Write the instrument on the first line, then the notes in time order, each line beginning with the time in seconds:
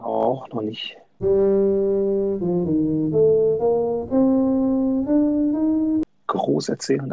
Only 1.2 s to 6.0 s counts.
tuba
1.20 G3
2.40 F3
2.64 D#3
3.12 A3
3.59 A#3
4.10 C4
5.06 D4
5.53 D#4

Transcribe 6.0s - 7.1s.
groß erzählen,